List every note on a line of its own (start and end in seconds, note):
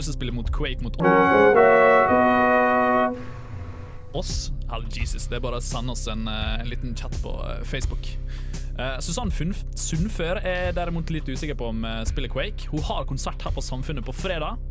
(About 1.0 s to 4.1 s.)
1.00 1.28 F#3
1.00 1.53 C#4
1.00 1.28 A#4
1.00 1.55 F#5
1.29 1.52 G#3
1.29 1.55 C5
1.52 2.04 A#3
1.52 3.13 F#4
1.52 2.07 C#5
1.52 2.07 E5
2.07 3.14 B3
2.07 3.12 B4
2.07 3.12 D#5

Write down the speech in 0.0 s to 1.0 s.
har lyst til å spille mot Quake mot